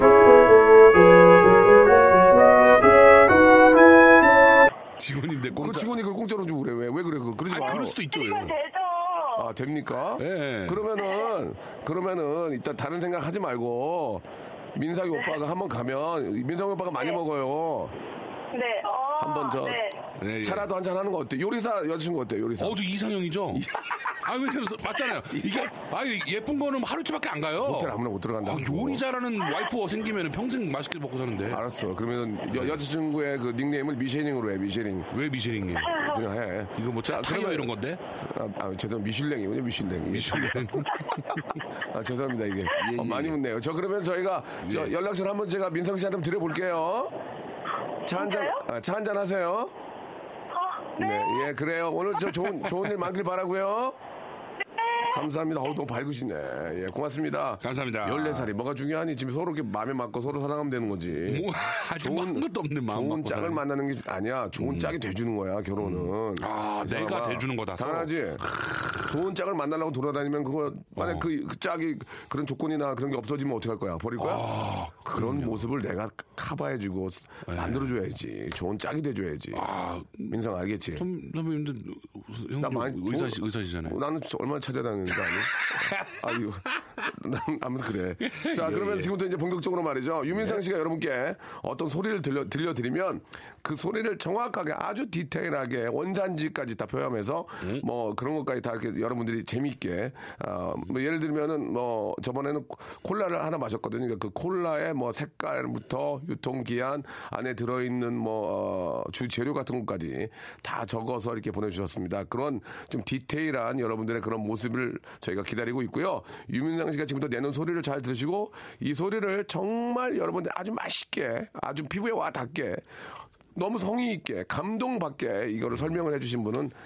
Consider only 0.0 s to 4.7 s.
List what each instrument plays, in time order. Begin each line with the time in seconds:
0.00 tuba C#4, trombone E4, horn G#4, trumpet C#5
0.26 tuba B3
0.46 tuba A3, horn A4
0.93 tuba F3, trombone G#4, horn B4
1.42 tuba F#3, horn A#4
1.64 tuba G#3, horn B4
1.85 tuba A#3, trombone F#4, horn C#5
2.11 tuba F#3
2.31 tuba B3
2.37 trumpet D#5
2.58 horn B4
2.81 tuba C#4, trombone G#4, horn C#5, trumpet E5
3.28 tuba D#4, trombone F#4, horn B4, trumpet F#5
3.73 trombone E4, tuba E4, trumpet G#5
4.21 tuba C#4, horn C#5, trumpet A5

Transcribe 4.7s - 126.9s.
직원인데 그 공짜. 직원이 그걸 공짜로 주고 그래. 왜, 왜 그래? 그, 그러지 아니, 마. 그럴 수도 있죠. 이거 예. 되죠. 아, 됩니까? 예. 그러면은, 그러면은, 일단 다른 생각 하지 말고, 민상이 오빠가 한번 가면, 민상이 오빠가 많이 네. 먹어요. 네. 어, 한번 저, 네. 예, 예. 차라도 한잔 하는 거 어때? 요리사 여자친구 어때? 요리사. 어, 저 이상형이죠? 아, 왜냐면, 맞잖아요. 이게, 아니, 예쁜 거는 하루 이틀밖에 안 가요. 호텔 아무나 못 들어간다. 아, 요리 잘하는 와이프가 생기면 평생 맛있게 먹고 사는데. 알았어. 그러면 여, 여자친구의 그 닉네임을 미쉐링으로 해, 미쉐링. 왜 미쉐링이에요? 그냥 해. 이거 뭐, 자, 타이어 그러면- 이런 건데? 아, 아 죄송 미슐랭이군요, 미슐랭. 미쉐링. 아, 죄송합니다, 이게. 예, 어, 많이 묻네요. 저 그러면 저희가 저 예. 연락처를 한번 제가 민성 씨한테 드려볼게요. 차 한잔? 아, 차 한잔 하세요. 어, 네. 네, 예, 그래요. 오늘 저 좋은, 좋은 일 많길 바라고요 감사합니다. 어우, 너무 밝으시네. 예, 고맙습니다. 감사합니다. 14살이 뭐가 중요하니? 지금 서로 이렇게 마음에 맞고 서로 사랑하면 되는 거지. 뭐, 아직 뭐한 것도 없는데 마음 좋은 짝을 사랑해. 만나는 게 아니야. 좋은 짝이 돼주는 거야, 결혼은. 아, 그 내가. 돼주는 거다. 당연하지. 좋은 짝을 만나려고 돌아다니면 그거, 만약 어. 그, 그 짝이 그런 조건이나 그런 게 없어지면 어떡할 거야? 버릴 거야? 아, 그런 모습을 내가 커버해주고 만들어줘야지. 좋은 짝이 돼줘야지. 네. 아, 민상 알겠지? 선, 선배님들, 나 많이 의사, 좋은- 의사시잖아요. 어, 나는 저- 얼마나 찾아다 니는지 아니? 아유, 난 아무튼 그래. 자, 그러면 예. 지금부터 이제 본격적으로 말이죠. 유민상 씨가 여러분께 어떤 소리를 들려, 들려드리면 그 소리를 정확하게 아주 디테일하게 원산지까지 다 표현해서 음. 뭐 그런 것까지 다 이렇게 여러분들이 재미있게, 어, 뭐 예를 들면은 뭐 저번에는 콜라를 하나 마셨거든요. 그러니까 그 콜라의 뭐 색깔부터 유통기한 안에 들어있는 뭐, 어, 주 재료 같은 것까지 다 적어서 이렇게 보내주셨습니다. 그런 좀 디테일한 여러분들의 그런 모습을 저희가 기다리고 있고요. 유민상 씨가 지금부터 내는 소리를 잘 들으시고 이 소리를 정말 여러분들 아주 맛있게 아주 피부에 와 닿게 너무 성의 있게 감동받게 이거를 설명을 해주신 분은